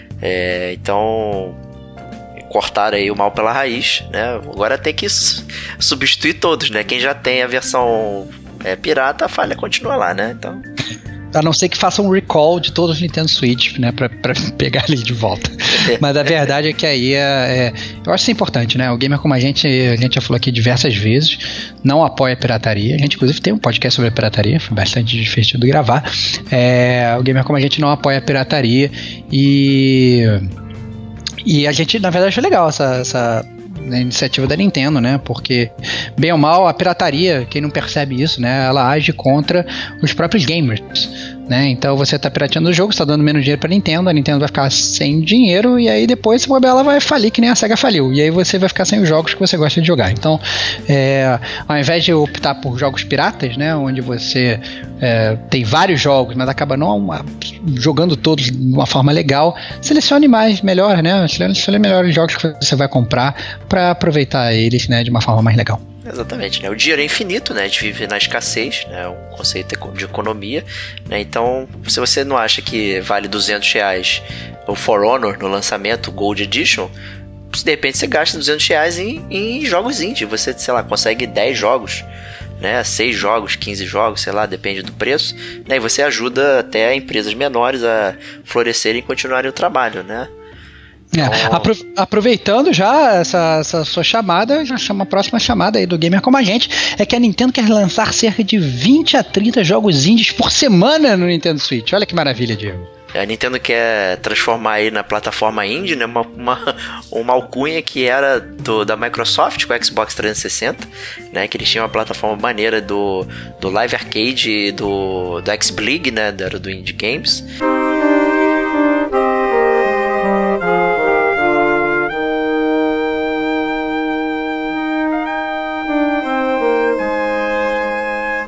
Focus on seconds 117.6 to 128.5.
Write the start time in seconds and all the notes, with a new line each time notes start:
117.60 C4 D#4 G4 C5
117.98 D4
118.34 D#4
118.71 D4
119.09 C4 G4 C5 D#5
119.50 A#3
119.84 G#3
120.21 G3
120.60 F3 G#4 F5
120.95 D#3 G4
121.35 D3 F4 A#4
122.08 D#3 D#4 G5
124.73 D#4
125.11 F5
125.25 G5
125.87 D4
126.22 C4 C5
126.59 A#3
126.97 G#3 G#5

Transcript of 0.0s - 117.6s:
É, então cortaram aí o mal pela raiz, né? Agora tem que substituir todos, né? Quem já tem a versão é, pirata, a falha continua lá, né? Então a não ser que faça um recall de todos os Nintendo Switch, né? Pra, pra pegar ali de volta. Mas a verdade é que aí é, é, Eu acho isso importante, né? O gamer como a gente, a gente já falou aqui diversas vezes, não apoia a pirataria. A gente, inclusive, tem um podcast sobre a pirataria, foi bastante divertido gravar. É, o gamer como a gente não apoia a pirataria e. E a gente, na verdade, achou legal essa, essa na iniciativa da Nintendo, né? Porque, bem ou mal, a pirataria, quem não percebe isso, né? Ela age contra os próprios gamers né? Então você está pirateando o jogo, está dando menos dinheiro para Nintendo, a Nintendo vai ficar sem dinheiro e aí depois ela vai falir que nem a Sega faliu. E aí você vai ficar sem os jogos que você gosta de jogar. Então, é, ao invés de optar por jogos piratas, né, onde você é, tem vários jogos, mas acaba não jogando todos de uma forma legal, selecione mais, melhor, né? Selecione melhores jogos que você vai comprar para aproveitar eles, né, de uma forma mais legal. Exatamente, né? O dinheiro é infinito, né? A gente vive na escassez, né? Um conceito de economia, né? Então, se você não acha que vale 200 reais o For Honor no lançamento Gold Edition, de repente você gasta 200 reais em, em jogos indie. Você, sei lá, consegue 10 jogos, né? 6 jogos, 15 jogos, sei lá, depende do preço. Né? E você ajuda até empresas menores a florescerem e continuarem o trabalho, né? É, apro aproveitando já essa, essa, sua chamada, já chama a próxima chamada aí do Gamer Como a Gente, é que a Nintendo quer lançar cerca de 20 a 30 jogos indies por semana no Nintendo Switch. Olha que maravilha, Diego. A Nintendo quer transformar aí na plataforma indie né, uma, uma, uma alcunha que era do, da Microsoft com o Xbox 360, né, que eles tinham uma plataforma maneira do, do Live Arcade do, do X-Blig, né, do, do Indie Games.